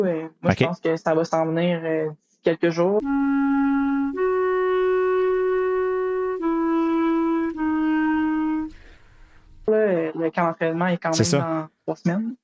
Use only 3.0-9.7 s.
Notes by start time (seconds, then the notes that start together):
3.00 C#4
4.13 F#4
6.39 E4
7.53 D#4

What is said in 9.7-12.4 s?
Là. Le camp d'entraînement est quand même ça. dans trois semaines.